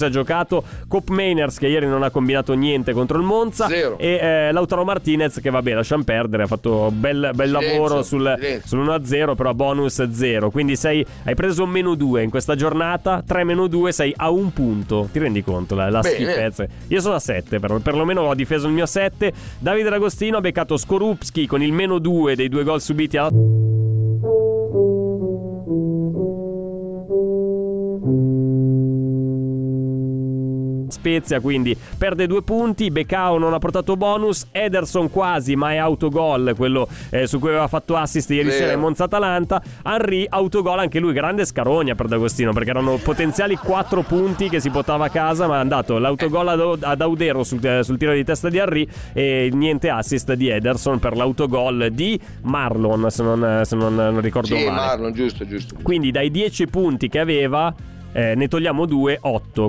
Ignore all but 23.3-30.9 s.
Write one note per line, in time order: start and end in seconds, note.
23.30 24.23 A2
24.23 24.70 A3
24.72 25.19 G3
25.19 25.66 F#3
25.66 26.14 E3
26.16 27.08 F#3
27.08 28.03 G3
28.04 30.89 C3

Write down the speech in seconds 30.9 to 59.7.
Spezia, quindi perde due punti. Becao non ha portato bonus. Ederson quasi, ma è autogol, quello eh, su cui aveva fatto assist ieri Vero. sera in Monza Atalanta. Henry autogol anche lui, grande scarogna per D'Agostino, perché erano potenziali 4 punti che si portava a casa, ma è andato l'autogol ad, ad Audero sul, eh, sul tiro di testa di Henry e niente assist di Ederson per l'autogol di Marlon, se non, se non- non ricordo Sì, male. Marlon, giusto, giusto. Quindi dai 10 punti che aveva eh, ne togliamo 2, 8.